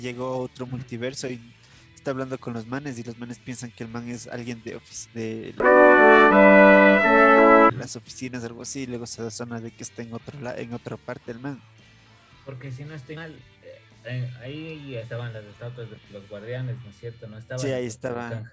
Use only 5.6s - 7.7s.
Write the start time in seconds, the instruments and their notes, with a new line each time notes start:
5.60 bassoon B3, horn D4, trumpet F#4 D5
5.98 bassoon A3
6.29 bassoon G3, trumpet B4 E5
7.01 bassoon A3, horn C#4, trumpet A4
7.38 trumpet E4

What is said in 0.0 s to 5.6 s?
llegó a otro multiverso y está hablando con los manes y los manes piensan que el man es alguien de, de